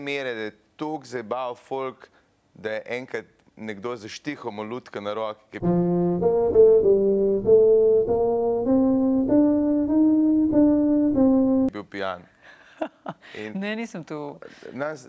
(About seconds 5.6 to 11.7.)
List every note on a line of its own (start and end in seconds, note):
5.62 6.21 F3
6.21 6.52 A#3
6.52 6.82 A3
6.82 7.43 G3
7.45 8.06 A3
8.07 8.65 A#3
8.65 9.26 C4
9.28 9.87 D4
9.87 10.49 D#4
10.51 11.13 D4
11.14 11.69 C4